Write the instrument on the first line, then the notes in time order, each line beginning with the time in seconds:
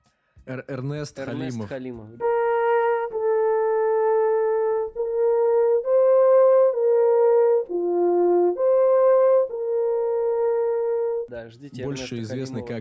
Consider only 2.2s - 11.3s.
horn
2.20 A#4
3.11 A4
4.95 A#4
5.84 C5
6.73 A#4
7.69 F4
8.56 C5
9.49 A#4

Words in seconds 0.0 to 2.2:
Эр- Эрнест, Эрнест Халимов, Халимов.